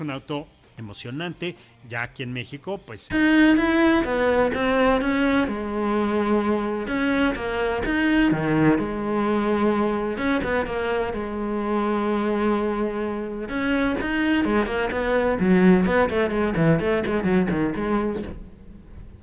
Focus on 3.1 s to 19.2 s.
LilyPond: \new Staff \with { instrumentName = "cello" } { \time 4/4 \tempo 4 = 127 dis'4 e'4 b4 c'4 | cis'4 gis2. | cis'4 ais4 dis'4 dis4 | gis2. cis'8 b8 |
ais4 gis2.~ | gis2 cis'4 dis'4 | gis8 ais8 b4 fis4 b8 a8 | gis8 e8 a8 gis8 fis8 dis8 gis4 | }